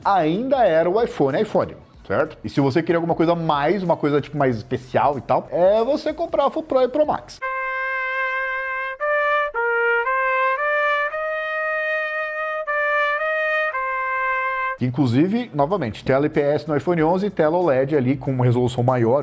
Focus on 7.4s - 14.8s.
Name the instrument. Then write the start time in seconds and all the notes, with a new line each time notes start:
trumpet
7.41 C5
8.99 D5
9.54 A#4
10.04 C5
10.57 D5
11.10 D#5
12.66 D5
13.18 D#5
13.72 C5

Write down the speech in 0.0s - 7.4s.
Ainda era o iPhone iPhone certo? E se você queria alguma coisa mais, uma coisa tipo mais especial e tal, é você comprar o Pro e Pro Max.